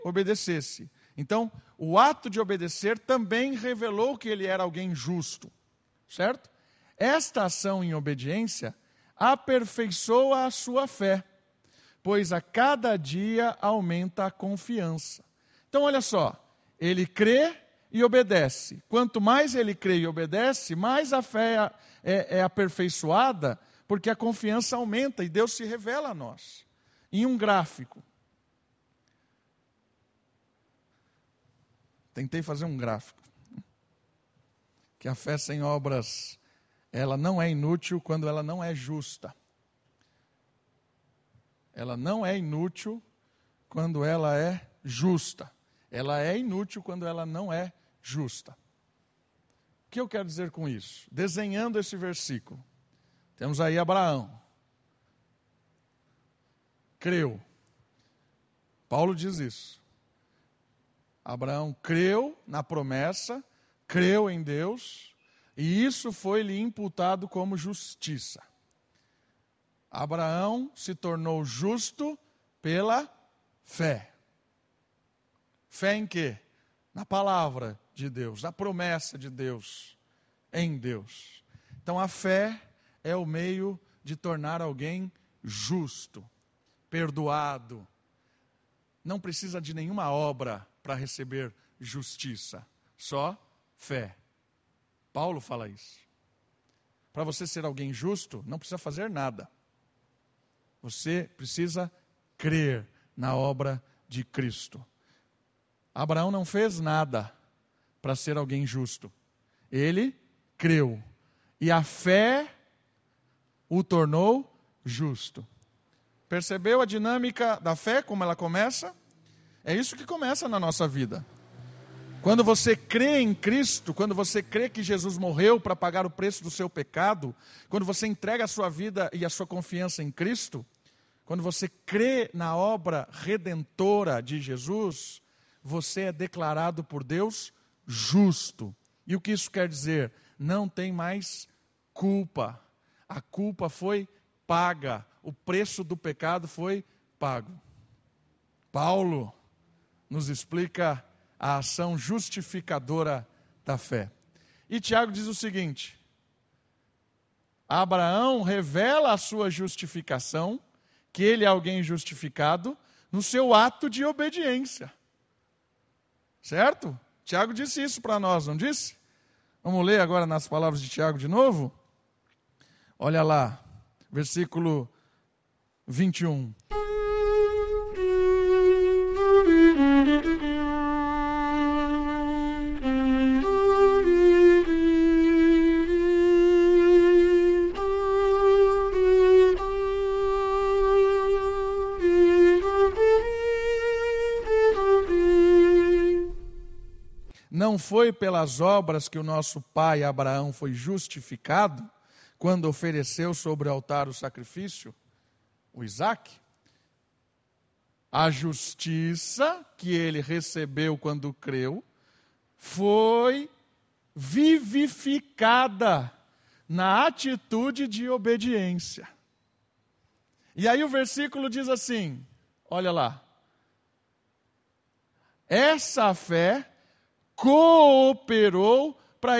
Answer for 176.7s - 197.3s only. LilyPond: \new Staff \with { instrumentName = "viola" } { \time 4/4 \tempo 4 = 98 gis'2 fis'2 | g'8 e'8 cis'8 d'16 e'16 d'2~ | d'2 c'4 g'4 | f'4 e'2 f'4~ |
f'2 g'2 | fis'4 g'2.~ | g'4 f'4 g'8 a'8 ais'4~ | ais'4 a'8 g'8 f'2 | }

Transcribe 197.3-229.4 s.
Não foi pelas obras que o nosso pai Abraão foi justificado quando ofereceu sobre o altar o sacrifício, o Isaac? A justiça que ele recebeu quando creu foi vivificada na atitude de obediência. E aí o versículo diz assim: olha lá. Essa fé cooperou para